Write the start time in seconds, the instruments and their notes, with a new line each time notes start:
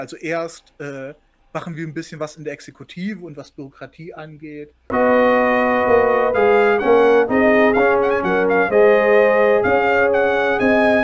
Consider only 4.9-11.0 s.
4.90 tuba B3, trombone F#4, horn B4, trumpet D#5
5.87 tuba A#3
6.34 tuba G#3, trombone G#4, trumpet F5
6.79 tuba A#3, trombone C#4, horn A#4, trumpet F#5
7.27 tuba C4, trombone D#4, horn G#4, trumpet D#5
7.73 tuba C#4, trombone C#4, trumpet F5
8.01 trumpet F#5
8.10 trumpet G#5
8.22 tuba F#3, horn A#4, trumpet F#5
8.49 trumpet F5
8.68 tuba G#3, trombone G#4, horn C5, trumpet D#5
9.63 tuba C#4, horn C#5, trumpet F5
10.12 trumpet F#5
10.59 tuba C4, horn D#5, trumpet G#5